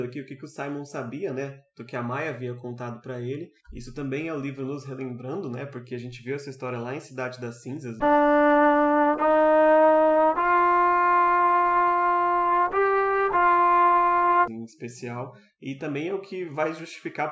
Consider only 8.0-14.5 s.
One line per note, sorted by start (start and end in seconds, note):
8.01 9.18 D4
9.18 10.36 D#4
10.36 12.71 F4
12.72 13.31 G4
13.32 14.48 F4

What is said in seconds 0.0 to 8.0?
aqui o que, que o Simon sabia, né, do que a Maia havia contado para ele. Isso também é o livro nos relembrando, né, porque a gente viu essa história lá em Cidade das Cinzas,